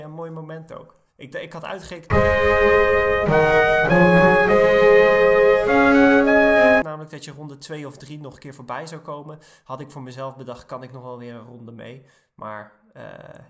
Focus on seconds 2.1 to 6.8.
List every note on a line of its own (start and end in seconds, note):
2.10 3.27 G#3
2.10 3.29 G#4
2.10 3.27 C5
2.10 3.30 D#5
3.27 3.86 D#3
3.27 3.88 A#4
3.27 3.86 D#5
3.27 3.89 F#5
3.87 4.18 F3
3.87 6.82 G#4
3.87 4.46 C#5
3.87 4.48 G#5
4.19 4.49 F#3
4.48 5.67 G#3
4.48 5.66 C5
4.48 5.66 D#5
5.66 6.56 C#4
5.66 6.24 C#5
5.66 5.93 F5
5.93 6.23 F#5
6.24 6.82 D#5
6.24 6.82 G#5
6.56 6.82 C4